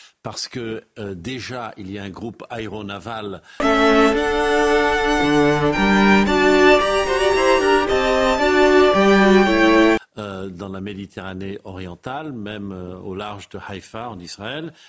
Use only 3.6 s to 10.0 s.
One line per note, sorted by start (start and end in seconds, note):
3.60 4.12 A3
3.60 4.13 C#4
3.60 5.73 A4
3.60 4.14 E5
4.12 5.19 D4
4.12 6.27 D4
4.12 5.72 F#5
5.21 5.74 D3
5.72 6.26 G3
5.72 6.26 A#4
5.72 6.25 G5
6.26 6.79 D4
6.26 6.79 F#4
6.26 7.06 D5
6.26 6.79 A5
6.79 8.39 G4
6.79 7.07 G4
6.79 7.86 A#5
7.06 7.33 F#4
7.06 7.19 C5
7.19 7.32 D5
7.35 7.59 E4
7.35 7.60 C5
7.59 7.85 D4
7.59 7.87 A#4
7.87 8.38 C4
7.87 8.38 D#5
7.87 8.93 A5
8.38 8.91 D4
8.38 8.93 F#4
8.38 9.45 D5
8.93 9.46 G3
8.93 9.19 G4
8.93 9.97 G5
9.19 9.46 F#4
9.45 9.97 A3
9.45 9.97 E4
9.45 9.97 C#5